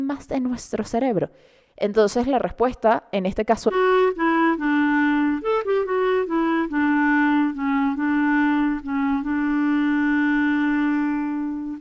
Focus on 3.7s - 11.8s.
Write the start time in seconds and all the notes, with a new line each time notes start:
3.70 F#4
4.15 E4
4.57 D4
5.42 A4
5.65 G4
5.85 F#4
6.26 E4
6.68 D4
7.53 C#4
7.95 D4
8.83 C#4
9.22 D4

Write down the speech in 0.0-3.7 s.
más en nuestro cerebro. Entonces la respuesta en este caso